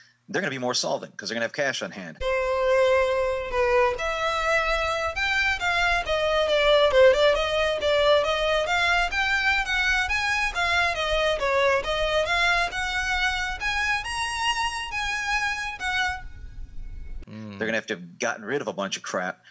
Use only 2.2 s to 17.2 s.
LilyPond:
\new Staff \with { instrumentName = "violin" } { \time 4/4 \tempo 4 = 137 c''2. b'4 | e''2~ e''8. g''4 f''16~ | f''8. dis''4 d''4 c''8 d''8 dis''16~ | dis''8. d''4 dis''4 f''4 g''16~ |
g''4 fis''4 gis''4 f''4 | dis''4 cis''4 dis''4 f''4 | fis''2 gis''4 ais''4~ | ais''4 gis''2 fis''4 | }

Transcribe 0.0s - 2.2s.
they're going to be more solvent because they're going to have cash on hand.